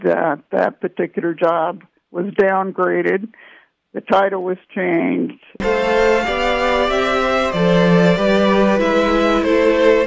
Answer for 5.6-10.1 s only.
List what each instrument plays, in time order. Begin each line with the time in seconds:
5.60 cello A3, viola A4, violin C5 F5
6.25 cello B3, viola G4, violin D5
6.88 cello C4, violin E5
7.22 violin C5
7.52 cello F3, viola A4, violin D5
8.15 cello G3, viola G4, violin B4
8.77 cello G#3, viola E4, violin E5
9.42 cello A3, violin A4 C5